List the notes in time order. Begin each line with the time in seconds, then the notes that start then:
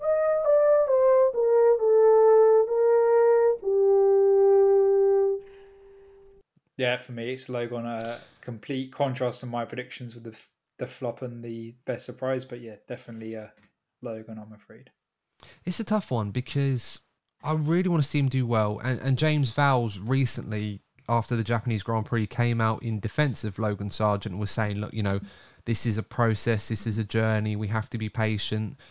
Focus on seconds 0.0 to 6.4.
0.00 D#5
0.45 D5
0.87 C5
1.34 A#4
1.78 A4
2.67 A#4
3.62 G4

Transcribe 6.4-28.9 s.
Yeah, for me, it's Logan. A complete contrast to my predictions with the the flop and the best surprise. But yeah, definitely a uh, Logan. I'm afraid it's a tough one because I really want to see him do well. And, and James Vowles recently, after the Japanese Grand Prix, came out in defence of Logan Sargeant was saying, look, you know, this is a process, this is a journey, we have to be patient.